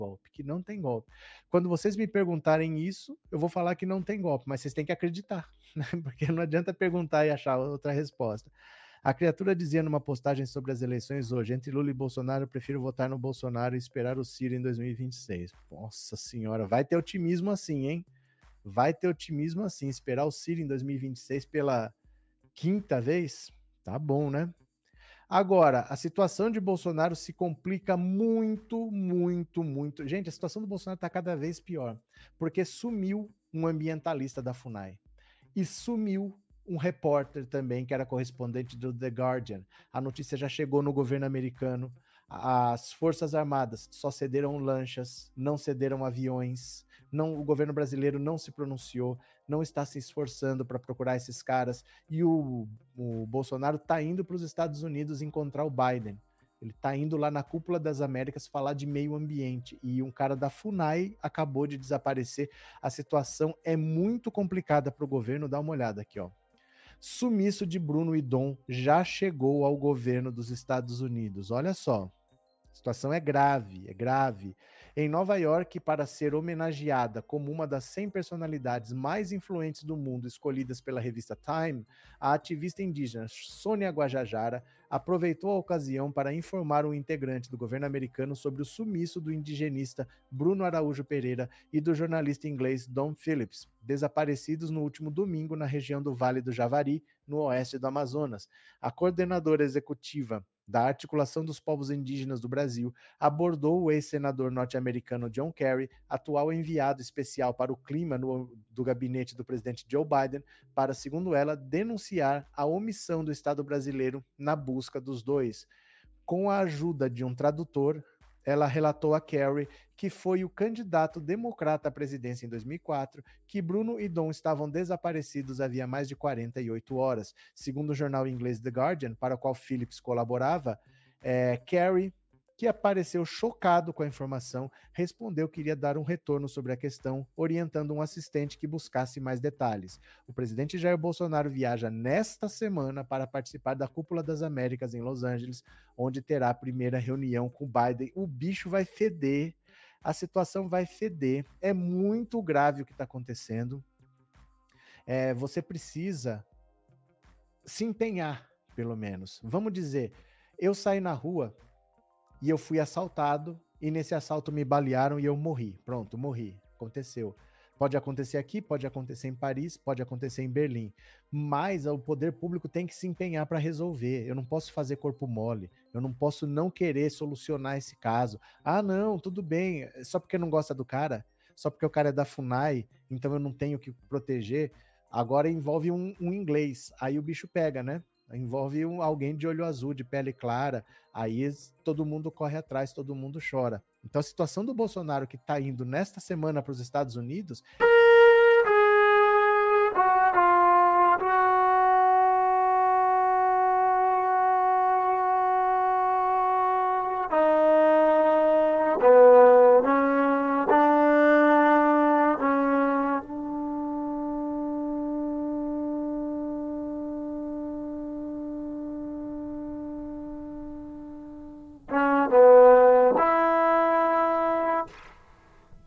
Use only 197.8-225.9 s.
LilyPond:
\new Staff \with { instrumentName = "trombone" } { \time 4/4 \tempo 4 = 71 ais'4 gis'4. fis'8 f'4 | fis'1~ | fis'2.~ fis'16 dis'8.~ | dis'4~ dis'16 b4 cis'4 d'8.~ |
d'4~ d'16 cis'4 d'4.~ d'16~ | d'1~ | d'1~ | d'8 cis'8 b4 e'2 | }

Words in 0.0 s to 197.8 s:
golpe, que não tem golpe. Quando vocês me perguntarem isso, eu vou falar que não tem golpe, mas vocês têm que acreditar, né? porque não adianta perguntar e achar outra resposta. A criatura dizia numa postagem sobre as eleições hoje: entre Lula e Bolsonaro, eu prefiro votar no Bolsonaro e esperar o Ciro em 2026. Nossa senhora, vai ter otimismo assim, hein? vai ter otimismo assim. Esperar o Ciro em 2026 pela quinta vez, tá bom, né? Agora, a situação de Bolsonaro se complica muito, muito, muito. Gente, a situação do Bolsonaro está cada vez pior, porque sumiu um ambientalista da FUNAI e sumiu um repórter também que era correspondente do The Guardian. A notícia já chegou no governo americano. As Forças Armadas só cederam lanchas, não cederam aviões. Não, o governo brasileiro não se pronunciou, não está se esforçando para procurar esses caras. E o, o Bolsonaro está indo para os Estados Unidos encontrar o Biden. Ele está indo lá na cúpula das Américas falar de meio ambiente e um cara da FUNAI acabou de desaparecer. A situação é muito complicada para o governo. Dá uma olhada aqui, ó. Sumiço de Bruno e Dom já chegou ao governo dos Estados Unidos. Olha só. A situação é grave, é grave. Em Nova York, para ser homenageada como uma das 100 personalidades mais influentes do mundo escolhidas pela revista Time, a ativista indígena Sônia Guajajara aproveitou a ocasião para informar um integrante do governo americano sobre o sumiço do indigenista Bruno Araújo Pereira e do jornalista inglês Don Phillips, desaparecidos no último domingo na região do Vale do Javari, no oeste do Amazonas. A coordenadora executiva da Articulação dos Povos Indígenas do Brasil, abordou o ex-senador norte-americano John Kerry, atual enviado especial para o clima no, do gabinete do presidente Joe Biden, para, segundo ela, denunciar a omissão do Estado brasileiro na busca dos dois. Com a ajuda de um tradutor, ela relatou a Kerry que foi o candidato democrata à presidência em 2004, que Bruno e Dom estavam desaparecidos havia mais de 48 horas. Segundo o jornal inglês The Guardian, para o qual Phillips colaborava, é, Kerry que apareceu chocado com a informação, respondeu que iria dar um retorno sobre a questão, orientando um assistente que buscasse mais detalhes. O presidente Jair Bolsonaro viaja nesta semana para participar da Cúpula das Américas em Los Angeles, onde terá a primeira reunião com Biden. O bicho vai feder, a situação vai feder. É muito grave o que está acontecendo. É, você precisa se empenhar, pelo menos. Vamos dizer, eu saí na rua e eu fui assaltado e nesse assalto me balearam e eu morri. Pronto, morri. Aconteceu. Pode acontecer aqui, pode acontecer em Paris, pode acontecer em Berlim. Mas o poder público tem que se empenhar para resolver. Eu não posso fazer corpo mole. Eu não posso não querer solucionar esse caso. Ah, não, tudo bem. Só porque não gosta do cara, só porque o cara é da FUNAI, então eu não tenho que proteger. Agora envolve um, um inglês. Aí o bicho pega, né? Envolve um, alguém de olho azul, de pele clara, aí todo mundo corre atrás, todo mundo chora. Então a situação do Bolsonaro que está indo nesta semana para os Estados Unidos,